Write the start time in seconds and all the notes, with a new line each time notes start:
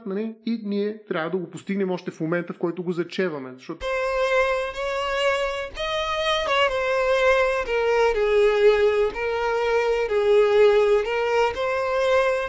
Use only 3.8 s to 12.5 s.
3.81 C5
4.73 C#5
5.76 D#5
6.47 C#5
6.68 C5
7.66 A#4
8.14 G#4
9.14 A#4
10.08 G#4
11.05 A#4
11.55 C5